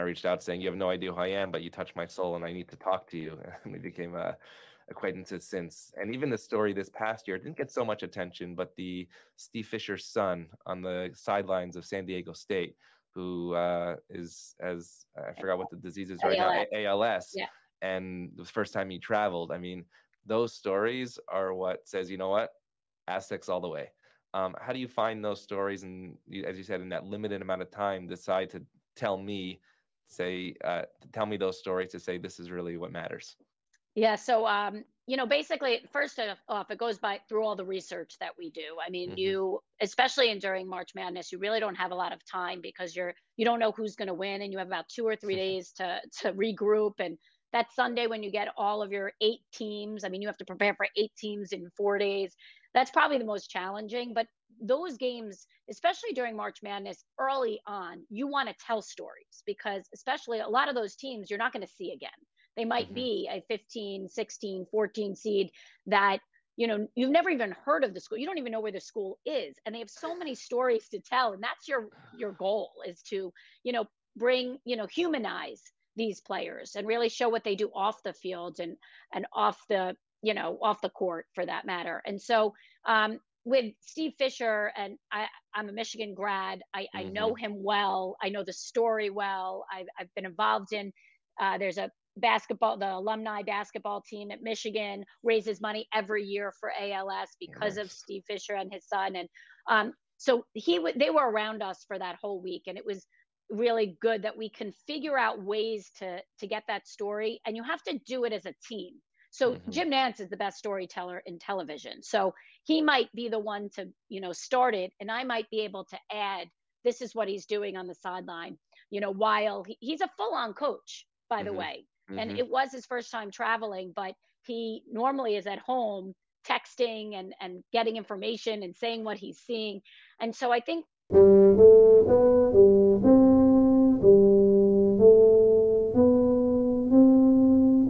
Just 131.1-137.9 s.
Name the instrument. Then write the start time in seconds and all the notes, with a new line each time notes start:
tuba
131.12 G3
131.57 A3
132.07 B3
132.53 G3
133.04 C4
134.01 G3
134.98 A3
135.94 B3
136.91 C4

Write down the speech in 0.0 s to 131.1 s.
i reached out saying you have no idea who i am but you touched my soul and i need to talk to you. And we became uh, acquaintances since. And even the story this past year didn't get so much attention but the steve fisher's son on the sidelines of san diego state who uh, is as I forgot what the disease is right ALS. now, ALS. Yeah. And the first time he traveled, I mean, those stories are what says, you know what, Aztecs all the way. Um, how do you find those stories, and as you said, in that limited amount of time, decide to tell me, say, uh, tell me those stories to say this is really what matters? Yeah. So, um, you know, basically, first off, it goes by through all the research that we do. I mean, mm-hmm. you, especially in during March Madness, you really don't have a lot of time because you're you don't know who's going to win, and you have about two or three days to to regroup and that Sunday when you get all of your eight teams. I mean, you have to prepare for eight teams in four days. That's probably the most challenging. But those games, especially during March Madness early on, you want to tell stories because, especially a lot of those teams, you're not going to see again. They might mm-hmm. be a 15, 16, 14 seed that you know you've never even heard of the school. You don't even know where the school is. And they have so many stories to tell. And that's your your goal is to you know bring you know humanize these players and really show what they do off the field and and off the you know off the court for that matter. And so um, with steve fisher and I, i'm a michigan grad. I, mm-hmm. I know him well. I know the story well. I've, I've been involved in uh, there's a basketball the alumni basketball team at michigan raises money every year for als because nice. of steve fisher and his son and um, so he w- they were around us for that whole week and it was really good that we can figure out ways to to get that story and you have to do it as a team so mm-hmm. jim Nantz is the best storyteller in television so he might be the one to you know start it and i might be able to add this is what he's doing on the sideline you know while he, he's a full-on coach by mm-hmm. the way mm-hmm. and it was his first time traveling but he normally is at home texting and and getting information and saying what he's seeing and so i think